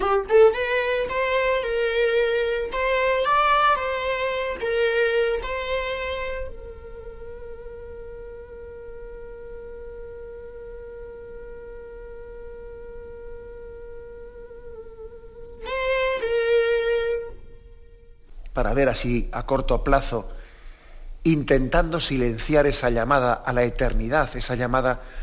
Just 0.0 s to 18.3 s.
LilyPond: \new Staff \with { instrumentName = "viola" } { \time 4/4 \tempo 4 = 111 g'8 a'8 b'4 c''4 ais'4~ | ais'4 c''4 d''4 c''4~ | c''8 ais'4. c''2 | ais'1~ |
ais'1~ | ais'1~ | ais'1~ | ais'4 c''4 ais'2 | }